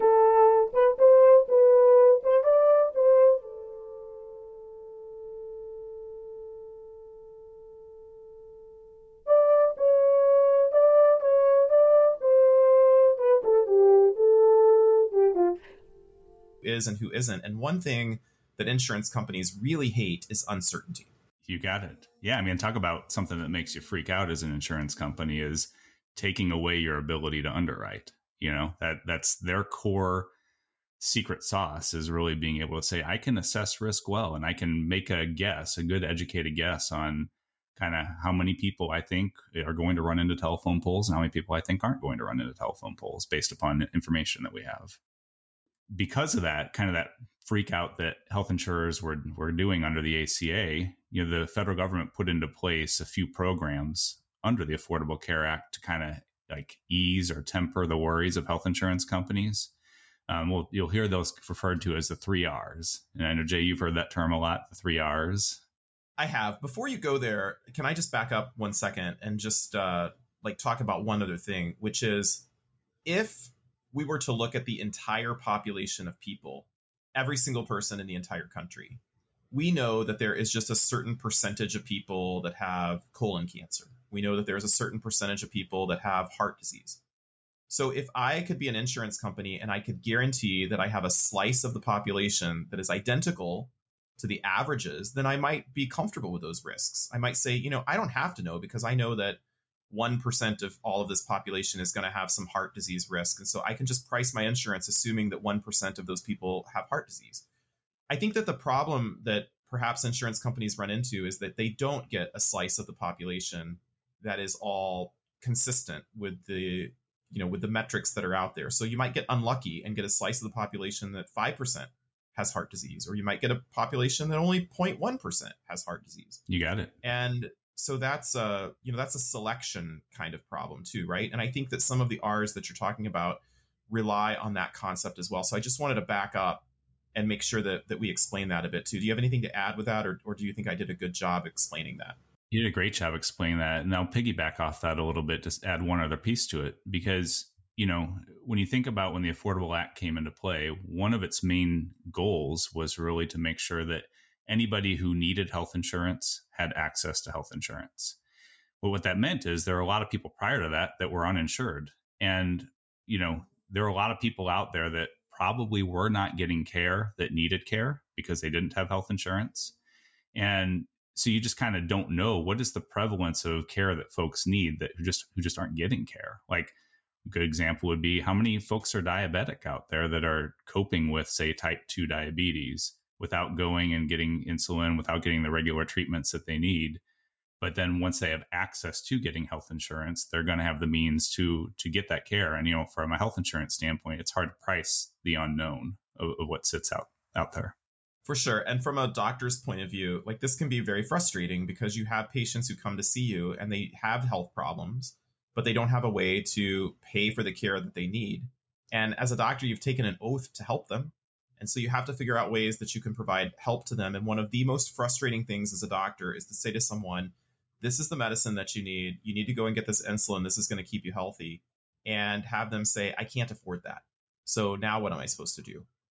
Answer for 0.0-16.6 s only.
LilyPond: \new Staff \with { instrumentName = "horn" } { \time 4/4 \tempo 4 = 123 a'4. b'8 c''4 b'4~ | b'8 c''8 d''4 c''4 a'4~ | a'1~ | a'1~ |
a'2. d''4 | cis''2 d''4 cis''4 | d''4 c''2 b'8 a'8 | g'4 a'2 g'8 f'8 | }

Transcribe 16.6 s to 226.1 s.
is and who isn't. And one thing that insurance companies really hate is uncertainty. You got it. Yeah. I mean, talk about something that makes you freak out as an insurance company is taking away your ability to underwrite. You know, that that's their core secret sauce is really being able to say, I can assess risk well and I can make a guess, a good educated guess on kind of how many people I think are going to run into telephone poles and how many people I think aren't going to run into telephone poles based upon information that we have. Because of that, kind of that freak out that health insurers were, were doing under the ACA, you know, the federal government put into place a few programs under the Affordable Care Act to kind of like ease or temper the worries of health insurance companies. Um, well, you'll hear those referred to as the three R's. And I know, Jay, you've heard that term a lot, the three R's. I have. Before you go there, can I just back up one second and just uh, like talk about one other thing, which is if we were to look at the entire population of people, every single person in the entire country, we know that there is just a certain percentage of people that have colon cancer. We know that there's a certain percentage of people that have heart disease. So if I could be an insurance company and I could guarantee that I have a slice of the population that is identical to the averages, then I might be comfortable with those risks. I might say, you know, I don't have to know because I know that 1% of all of this population is going to have some heart disease risk. And so I can just price my insurance assuming that 1% of those people have heart disease. I think that the problem that perhaps insurance companies run into is that they don't get a slice of the population that is all consistent with the you know with the metrics that are out there. So you might get unlucky and get a slice of the population that 5% has heart disease or you might get a population that only 0.1% has heart disease. You got it. And so that's a you know that's a selection kind of problem too right? And i think that some of the r's that you're talking about rely on that concept as well. So i just wanted to back up and make sure that that we explain that a bit too. Do you have anything to add with that or, or do you think i did a good job explaining that You did a great job explaining that. And I'll piggyback off that a little bit, just add one other piece to it. Because, you know, when you think about when the Affordable Act came into play, one of its main goals was really to make sure that anybody who needed health insurance had access to health insurance. But what that meant is there are a lot of people prior to that that were uninsured. And, you know, there are a lot of people out there that probably were not getting care that needed care because they didn't have health insurance. And so you just kind of don't know what is the prevalence of care that folks need that who just who just aren't getting care. Like a good example would be how many folks are diabetic out there that are coping with say type 2 diabetes without going and getting insulin, without getting the regular treatments that they need. But then once they have access to getting health insurance, they're going to have the means to to get that care. And you know, from a health insurance standpoint, it's hard to price the unknown of, of what sits out out there. For sure. And from a doctor's point of view, like this can be very frustrating because you have patients who come to see you and they have health problems, but they don't have a way to pay for the care that they need. And as a doctor, you've taken an oath to help them. And so you have to figure out ways that you can provide help to them. And one of the most frustrating things as a doctor is to say to someone, this is the medicine that you need. You need to go and get this insulin. This is going to keep you healthy. And have them say, I can't afford that. So now what am I supposed to do?